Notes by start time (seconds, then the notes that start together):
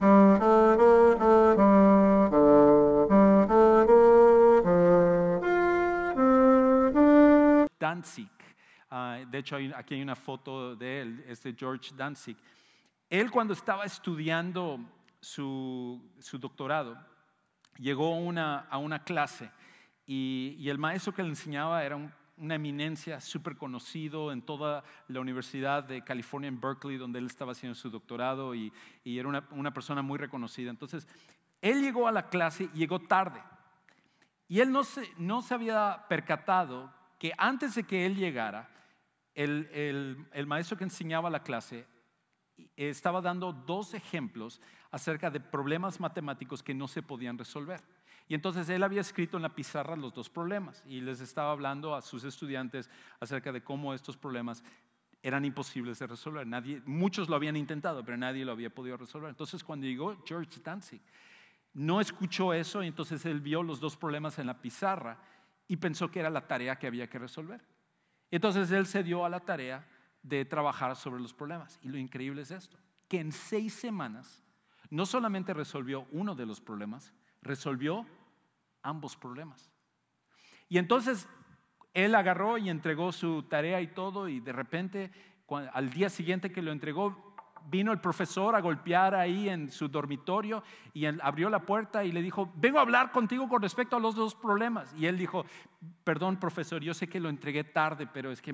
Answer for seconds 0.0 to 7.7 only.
0.00 G3
0.39 A3
0.77 A#3
1.19 A3
1.56 G3
2.30 D3
3.08 G3
3.47 A3
3.85 A#3
4.63 F3
5.40 F4
6.15 C4
6.93 D4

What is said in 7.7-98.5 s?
Danzig, ah, de hecho aquí hay una foto de él, este George Danzig, él cuando estaba estudiando su, su doctorado, llegó una, a una clase y, y, el maestro que le enseñaba era un una eminencia súper conocido en toda la Universidad de California en Berkeley, donde él estaba haciendo su doctorado y, era una, persona muy reconocida. Entonces, él llegó a la clase, llegó tarde. Y él no se, no se había percatado que antes de que él llegara, el, el maestro que enseñaba la clase estaba dando dos ejemplos acerca de problemas matemáticos que no se podían resolver. Y entonces él había escrito en la pizarra los dos problemas y les estaba hablando a sus estudiantes acerca de cómo estos problemas eran imposibles de resolver. Nadie, muchos lo habían intentado, pero nadie lo había podido resolver. Entonces cuando llegó George Danzig, no escuchó eso y entonces él vio los dos problemas en la pizarra y pensó que era la tarea que había que resolver. Entonces él se dio a la tarea de trabajar sobre los problemas. Y lo increíble es esto, que en seis semanas no solamente resolvió uno de los problemas, resolvió ambos problemas. Y entonces, Él agarró y entregó su tarea y todo y de repente al día siguiente que lo entregó vino el profesor a golpear ahí en su dormitorio y abrió la puerta y le dijo, vengo a hablar contigo con respecto a los dos problemas. Y él dijo, perdón profesor, yo sé que lo entregué tarde, pero es que